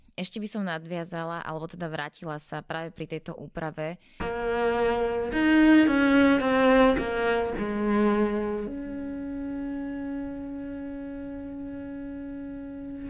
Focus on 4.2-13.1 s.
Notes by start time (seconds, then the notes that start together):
4.20 A#3
5.32 D#4
5.87 C#4
6.40 C4
6.98 A#3
7.57 G#3
8.66 C#4